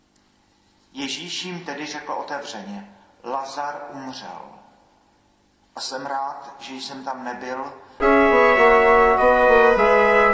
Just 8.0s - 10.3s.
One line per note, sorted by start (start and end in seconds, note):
8.00 8.29 C#4
8.00 8.56 G#4
8.00 9.17 C#5
8.00 9.17 E5
8.29 8.57 B3
8.56 9.15 A#3
8.56 9.74 F#4
9.17 9.47 B3
9.17 10.33 B4
9.17 9.76 D#5
9.47 9.76 A#3
9.76 10.33 G#3
9.76 10.33 G#4
9.76 10.33 E5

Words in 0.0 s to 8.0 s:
Ježíš jim tedy řekl otevřeně, Lazar umřel. A jsem rád, že jsem tam nebyl